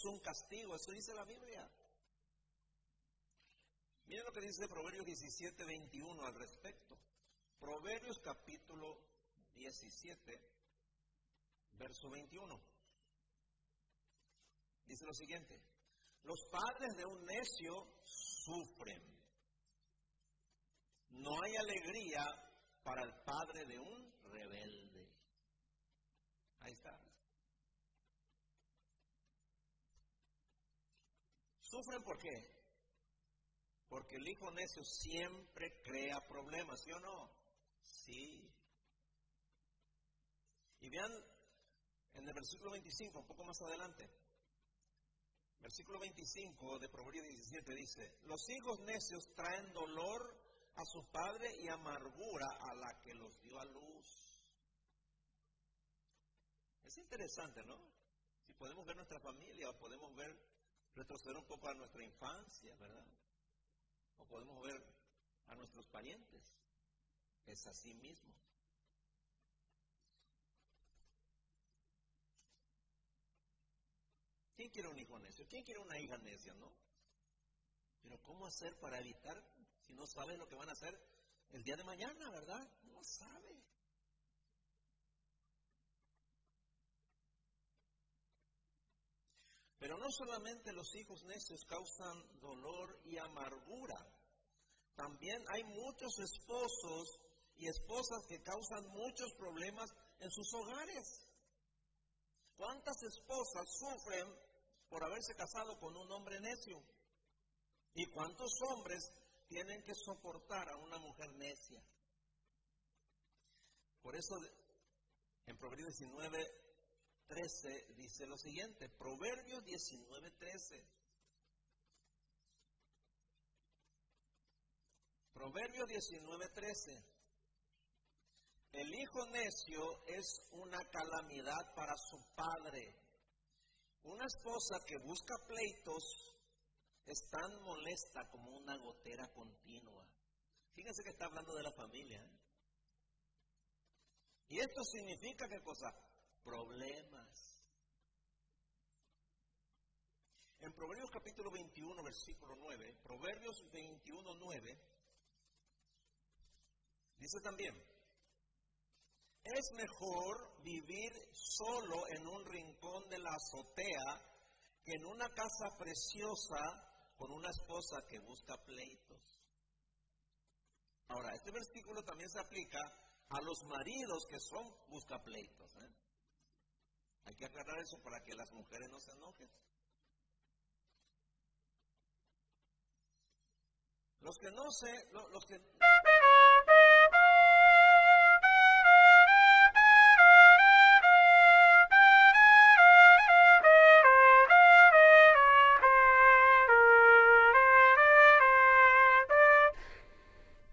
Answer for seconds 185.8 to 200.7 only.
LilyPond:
\new Staff \with { instrumentName = "trumpet" } { \time 4/4 \tempo 4 = 138 f''8 dis''8 cis''4 dis''4 f''4~ | f''2 fis''4 f''4 | g''4 gis''4 f''4 g''4 | f''2 g''4 gis''4 |
f''4 gis''16 f''8. dis''4 c''4 | f''4 dis''4 cis''4 c''4~ | c''4 ais'2 c''4 | d''4 c''2 d''4 | }